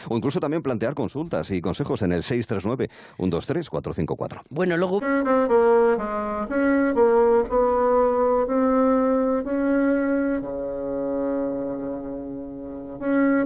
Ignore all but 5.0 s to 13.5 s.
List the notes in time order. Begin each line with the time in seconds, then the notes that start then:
5.00 C#4
5.24 C4
5.48 A#3
5.97 G#3
6.49 C#4
6.94 A#3
7.49 B3
8.46 C4
9.44 C#4
10.41 C#3
12.99 C#4